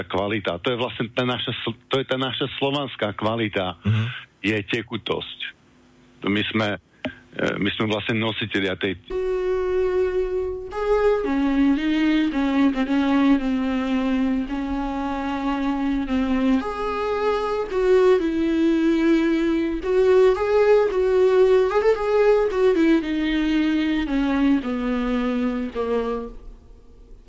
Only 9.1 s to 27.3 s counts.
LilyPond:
\new Staff \with { instrumentName = "viola" } { \time 4/4 \tempo 4 = 112 fis'2. gis'4 | cis'4 dis'4 cis'8. c'16 cis'4 | c'2 cis'2~ | cis'4 c'4 gis'2 |
fis'4 e'2. | fis'4 gis'4 fis'4. gis'16 a'16 | gis'4 fis'8 e'8 dis'2 | cis'4 b2 ais4 | }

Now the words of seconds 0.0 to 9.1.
kvalita. To je vlastne tá naša, to je tá naša slovanská kvalita. Mm-hmm. Je tekutosť. My sme, e, my sme vlastne nositeľia tej